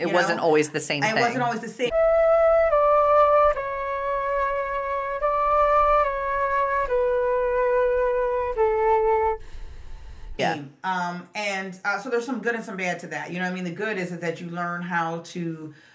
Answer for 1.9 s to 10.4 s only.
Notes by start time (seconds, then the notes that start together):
1.90 E5
2.70 D5
3.54 C#5
5.20 D5
6.03 C#5
6.88 B4
8.56 A4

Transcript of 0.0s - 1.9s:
yeah, it wasn't know? always the same it wasn't always the same.